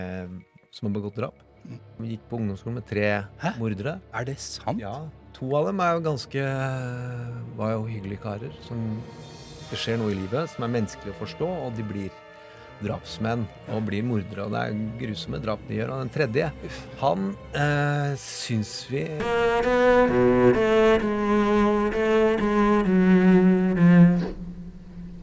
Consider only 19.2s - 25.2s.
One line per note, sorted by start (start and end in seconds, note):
19.20 19.64 A#3
19.64 20.08 B3
20.08 20.54 B2
20.54 21.00 A3
21.00 21.92 G#3
21.92 22.38 A3
22.40 22.84 G#3
22.84 23.75 F#3
23.75 24.21 F3